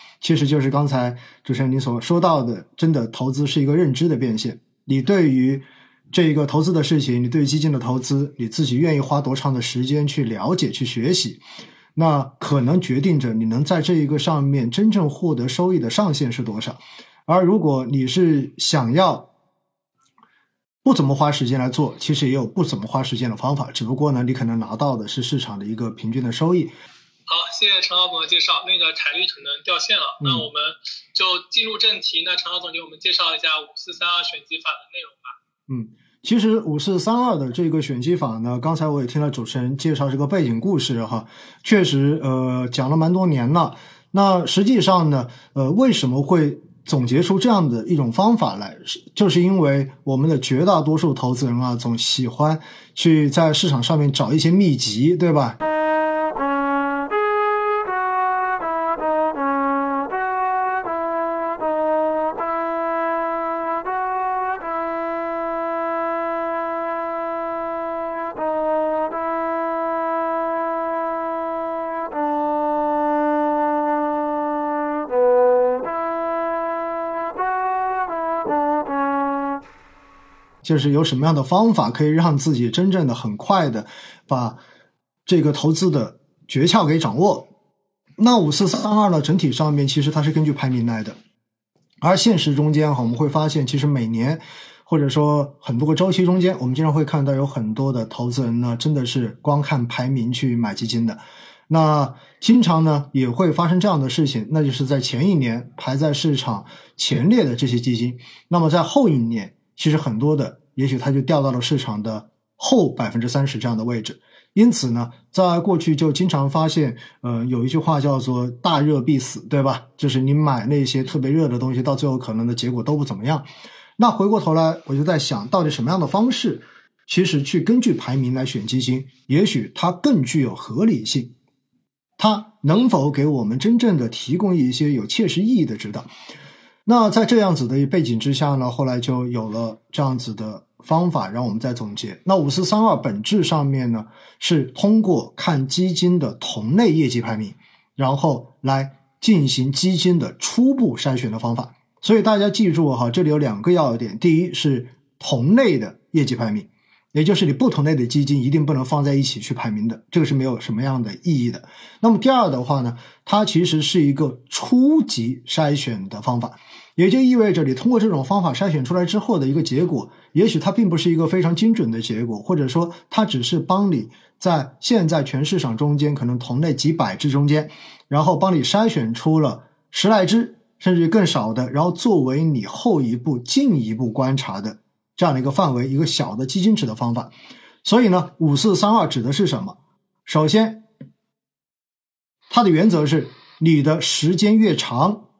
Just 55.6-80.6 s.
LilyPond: \new Staff \with { instrumentName = "trombone" } { \time 4/4 \tempo 4 = 80 dis'4 cis'4 gis'4 fis'4 | e'8 dis'8 cis'4 fis'4 e'4 | dis'4 e'2 fis'4 | e'1~ |
e'4 dis'4 e'2~ | e'2 d'2~ | d'2 b4 e'4~ | e'4 fis'4 e'8 d'8 cis'4 | }